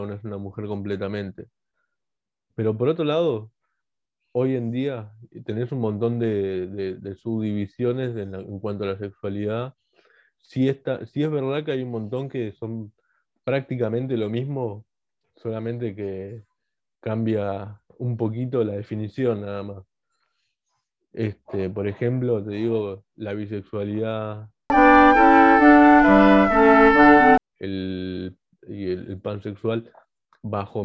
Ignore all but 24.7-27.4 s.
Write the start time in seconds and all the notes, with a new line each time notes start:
24.70 B3 D4 D5 G5
25.14 C#4 E4 A4
25.58 D4 F#5
26.02 G3 B4 E5
26.49 A3 C#4 A4
26.92 D3 D4 F#5
27.17 C4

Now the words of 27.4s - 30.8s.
el, y el, el pansexual, bajo